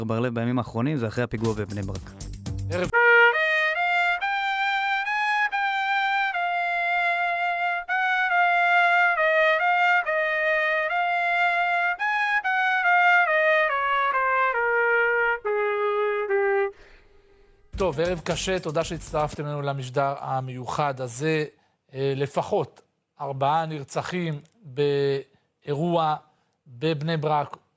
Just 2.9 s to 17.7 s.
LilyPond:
\new Staff \with { instrumentName = "trumpet" } { \time 4/4 \tempo 4 = 139 ais'4 dis''4 f''4 g''4~ | g''4 gis''4 g''2 | f''2.~ f''8 fis''8~ | fis''8 f''2 dis''4 f''8~ |
f''8 dis''2 f''4.~ | f''4 gis''4 fis''4 f''4 | dis''4 cis''4 c''4 ais'4~ | ais'4 gis'2 g'4 | }